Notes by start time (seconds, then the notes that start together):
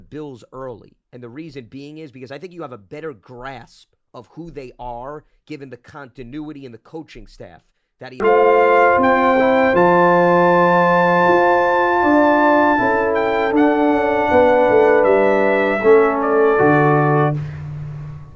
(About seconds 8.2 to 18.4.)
8.20 A3 F4 C5 F5
8.97 C4 G5
9.39 E4
9.74 F3 F4 A5
11.27 F4
12.02 D4 D5
12.77 C#4 E4 A4
13.14 G5
13.51 D4 F#5
13.89 C#4
14.30 B3 B4
14.69 A3
15.03 G3 E5
15.82 A3 C#4 A4
16.21 D5
16.58 D3 F#4